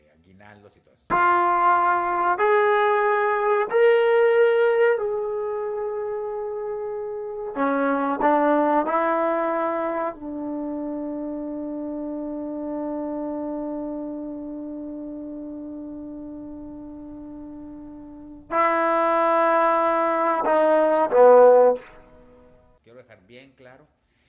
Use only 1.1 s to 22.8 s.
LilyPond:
\new Staff \with { instrumentName = "trombone" } { \time 4/4 \tempo 4 = 93 f'2 gis'2 | ais'2 gis'2~ | gis'2 cis'4 d'4 | e'2 d'2~ |
d'1~ | d'1~ | d'2. e'4~ | e'2 dis'4 b4 | }